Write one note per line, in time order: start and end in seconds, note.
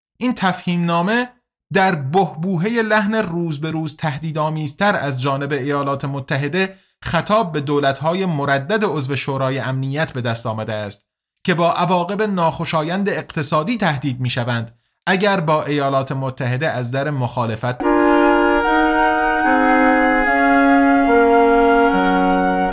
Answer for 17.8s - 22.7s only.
17.80 18.64 D4
17.80 18.62 F4
17.80 19.43 A#4
17.80 18.61 G#5
18.61 20.25 D#4
18.61 19.44 D#4
18.61 20.25 F#5
19.43 20.25 C4
19.43 21.07 G#4
20.25 22.71 C#4
20.25 21.06 C#4
20.25 21.89 F5
21.06 21.88 A#3
21.06 22.72 A#4
21.89 22.72 F#3
21.89 22.71 F#5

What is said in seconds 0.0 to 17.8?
این تفهیم نامه در بهبوهه لحن روز به روز تهدیدآمیزتر از جانب ایالات متحده خطاب به دولتهای مردد عضو شورای امنیت به دست آمده است که با عواقب ناخوشایند اقتصادی تهدید می شوند اگر با ایالات متحده از در مخالفت